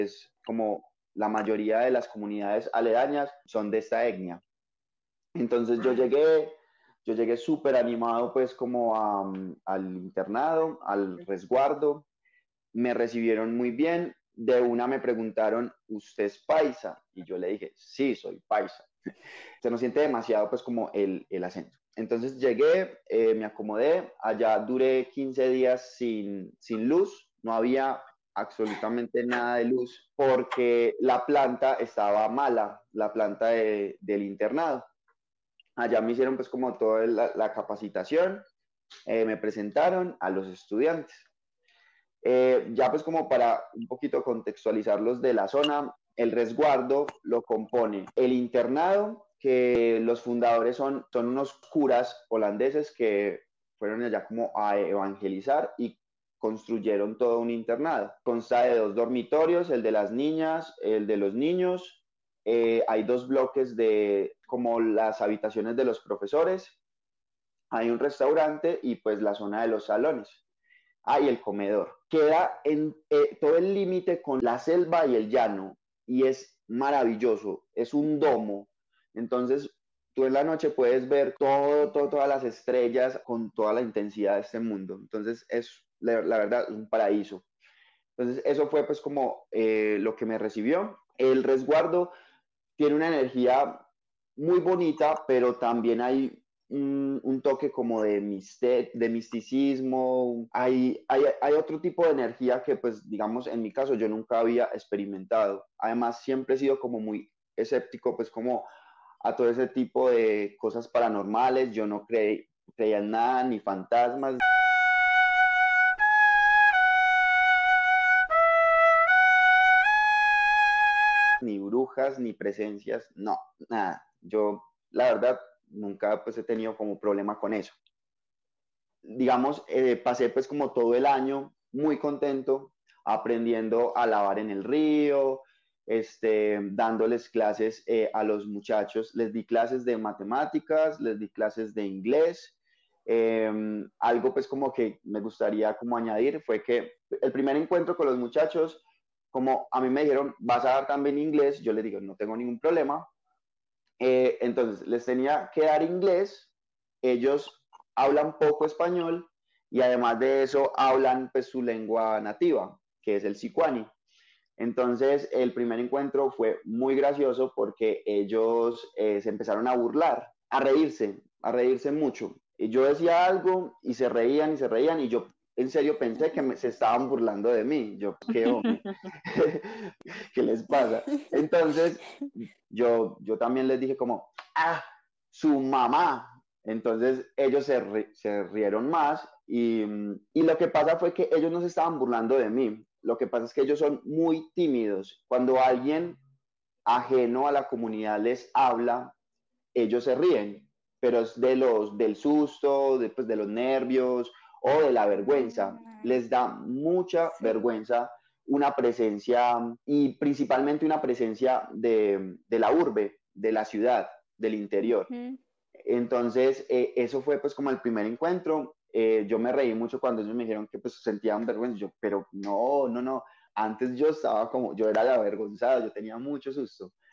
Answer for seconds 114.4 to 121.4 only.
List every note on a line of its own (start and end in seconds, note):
114.40 115.96 F#5
115.98 116.72 G#5
116.72 118.28 F#5
118.30 119.07 E5
119.07 119.83 F#5
119.83 121.39 G#5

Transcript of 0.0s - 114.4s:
es como la mayoría de las comunidades aledañas son de esta etnia. Entonces yo llegué, yo llegué súper animado pues como al internado, al resguardo, me recibieron muy bien, de una me preguntaron, ¿usted es paisa? Y yo le dije, sí, soy paisa. Se nos siente demasiado pues como el, el acento. Entonces llegué, eh, me acomodé, allá duré 15 días sin, sin luz, no había absolutamente nada de luz porque la planta estaba mala, la planta del internado. Allá me hicieron pues como toda la, capacitación, eh, me presentaron a los estudiantes. Eh, ya pues como para un poquito contextualizarlos de la zona, el resguardo lo compone el internado, que los fundadores son, son unos curas holandeses que fueron allá como a evangelizar y construyeron todo un internado. Consta de dos dormitorios, el de las niñas, el de los niños, eh, hay dos bloques de como las habitaciones de los profesores, hay un restaurante y pues la zona de los salones. Hay el comedor. Queda en eh, todo el límite con la selva y el llano y es maravilloso. Es un domo. Entonces, tú en la noche puedes ver todo, todas las estrellas con toda la intensidad de este mundo. Entonces, es la, verdad, un paraíso. Entonces, eso fue pues como eh, lo que me recibió. El resguardo tiene una energía muy bonita, pero también hay un, toque como de, de misticismo, hay, hay, otro tipo de energía que pues digamos en mi caso yo nunca había experimentado. Además siempre he sido como muy escéptico pues como a todo ese tipo de cosas paranormales, yo no creí, creía en nada, ni fantasmas,